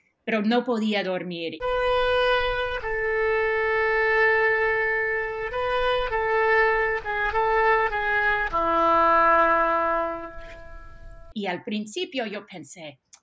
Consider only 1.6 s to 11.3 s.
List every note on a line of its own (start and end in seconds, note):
1.60 2.80 B4
2.82 5.51 A4
5.51 6.10 B4
6.10 7.00 A4
7.04 7.33 G#4
7.33 7.90 A4
7.90 8.50 G#4
8.51 10.31 E4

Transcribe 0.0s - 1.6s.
pero no podía dormir.